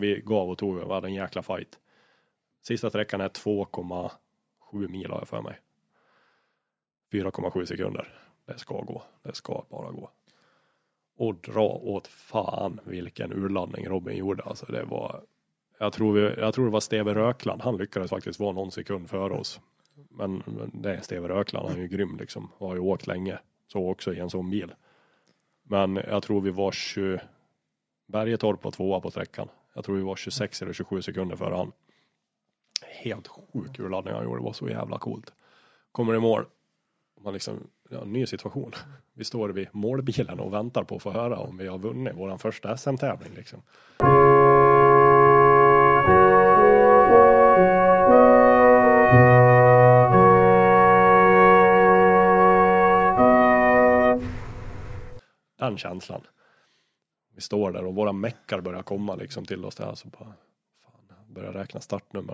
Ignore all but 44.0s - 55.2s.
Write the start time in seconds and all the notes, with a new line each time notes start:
44.00 C#3 F4 G#4 C#5
46.06 F#3 F#4 A#4
46.54 G#3 B4
47.06 A#3 C#5
47.54 F#3
48.06 B3 D#5
48.57 B4
48.82 A#4
49.08 B2 B4
50.10 F#3 A#4 C#5
53.17 B3 B4 D#5